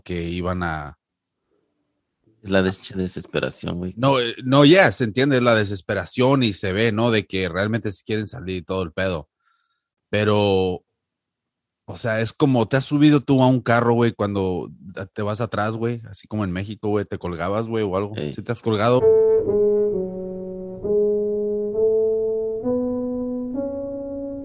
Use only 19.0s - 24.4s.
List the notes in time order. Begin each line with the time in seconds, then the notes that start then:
19.00 A3
19.46 G#3
19.91 F#3
20.83 G#3
21.73 A3
22.63 B3
23.53 C#4